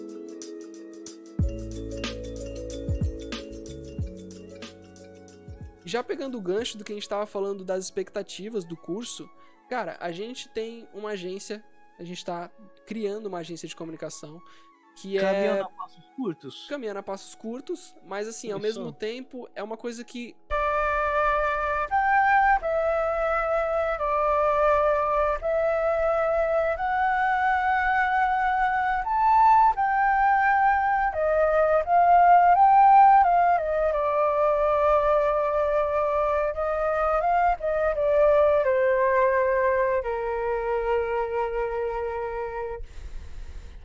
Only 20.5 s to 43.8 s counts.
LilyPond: \new Staff \with { instrumentName = "flute" } { \time 4/4 \tempo 4 = 86 d''2 g''4 e''4~ | e''4 d''2 e''4~ | e''4 fis''2.~ | fis''16 a''4 g''2 dis''8.~ |
dis''16 f''4 g''4 f''8 dis''8 d''8.~ | d''2. dis''4 | f''8 dis''8 d''4 c''2 | ais'1 | }